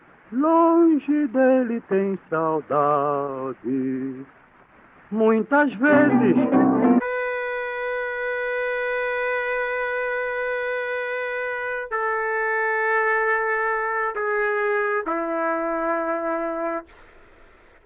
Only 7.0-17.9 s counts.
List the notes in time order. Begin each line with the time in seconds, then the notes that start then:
7.00 B4
11.91 A4
14.15 G#4
15.06 E4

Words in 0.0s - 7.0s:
Longe dele tem saudade. Muitas vezes